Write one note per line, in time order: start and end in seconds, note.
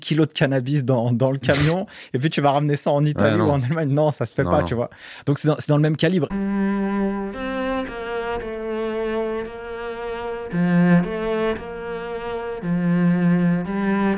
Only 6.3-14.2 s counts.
6.30 7.33 G3
7.33 7.86 C4
7.87 8.40 A#3
8.41 9.45 A3
9.45 10.51 A#3
10.52 11.04 F3
11.04 11.56 A3
11.56 12.62 A#3
12.62 13.64 F3
13.64 14.17 G3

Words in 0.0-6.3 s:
kilos de cannabis dans, dans le camion et puis tu vas ramener ça en Italie Ouais, ou en Allemagne. Non, ça se fait Non, pas, non. tu vois. Donc c'est dans, dans le même calibre.